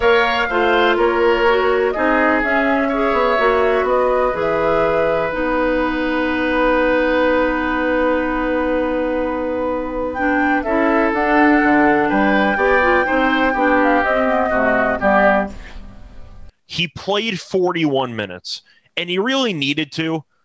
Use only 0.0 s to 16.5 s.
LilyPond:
<<
  \new Staff \with { instrumentName = "flute" } { \time 4/4 \tempo 4 = 124 f''2 cis''2 | dis''4 e''2. | dis''4 e''2 fis''4~ | fis''1~ |
fis''1~ | fis''4 g''4 e''4 fis''4~ | fis''4 g''2.~ | g''8 f''8 dis''2 d''4 | }
  \new Staff \with { instrumentName = "oboe" } { \time 4/4 cis''4 c''4 ais'2 | gis'2 cis''2 | b'1~ | b'1~ |
b'1~ | b'2 a'2~ | a'4 b'4 d''4 c''4 | g'2 fis'4 g'4 | }
  \new Staff \with { instrumentName = "clarinet" } { \time 4/4 ais'4 f'2 fis'4 | dis'4 cis'4 gis'4 fis'4~ | fis'4 gis'2 dis'4~ | dis'1~ |
dis'1~ | dis'4 d'4 e'4 d'4~ | d'2 g'8 f'8 dis'4 | d'4 c'8 b8 a4 b4 | }
  \new Staff \with { instrumentName = "bassoon" } { \time 4/4 ais4 a4 ais2 | c'4 cis'4. b8 ais4 | b4 e2 b4~ | b1~ |
b1~ | b2 cis'4 d'4 | d4 g4 b4 c'4 | b4 c'4 c4 g4 | }
>>